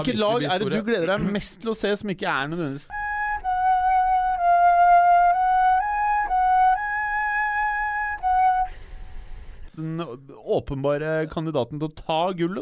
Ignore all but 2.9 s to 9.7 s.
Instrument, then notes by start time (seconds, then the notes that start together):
flute
2.90 G#5
3.41 F#5
4.36 F5
5.32 F#5
5.79 G#5
6.27 F#5
6.74 G#5
8.20 F#5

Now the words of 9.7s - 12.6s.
den åpenbare kandidaten til å ta gullet?